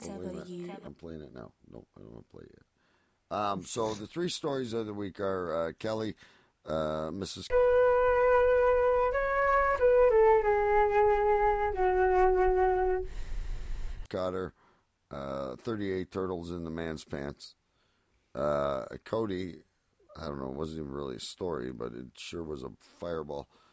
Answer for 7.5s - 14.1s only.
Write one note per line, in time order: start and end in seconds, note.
7.50 9.12 B4
9.12 9.77 C#5
9.79 10.10 B4
10.10 10.43 A4
10.43 11.73 G#4
11.73 13.04 F#4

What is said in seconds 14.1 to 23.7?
Kotter, uh, 38 turtles in the man's pants. Uh, Cody, I don't know, it wasn't even really a story, but it sure was a fireball